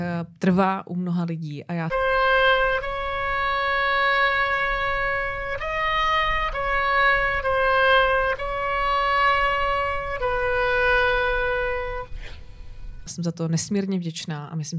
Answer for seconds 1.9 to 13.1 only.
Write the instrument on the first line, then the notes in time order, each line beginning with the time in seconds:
oboe
1.90 C5
2.81 C#5
5.59 D#5
6.53 C#5
7.43 C5
8.38 C#5
10.20 B4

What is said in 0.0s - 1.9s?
eh, trvá u mnoha lidí a já